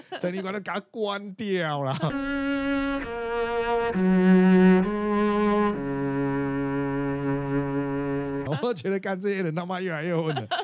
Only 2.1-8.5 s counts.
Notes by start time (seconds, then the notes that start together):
2.10 C#4
3.02 A#3
3.93 F#3
4.83 G#3
5.73 C#3